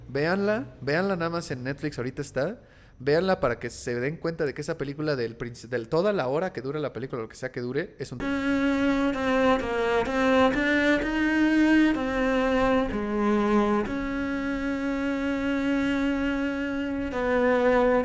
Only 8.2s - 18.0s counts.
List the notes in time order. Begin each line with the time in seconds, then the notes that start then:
8.20 C#4
9.14 C4
9.60 A#3
10.06 C4
10.54 D4
11.02 D#4
11.94 C4
12.91 G#3
13.85 C#4
17.12 B3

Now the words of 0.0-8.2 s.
Véanla, véanla nada más en Netflix, ahorita está. Véanla para que se den cuenta de que esa película del, del toda la hora que dura la película, lo que sea que dure, es un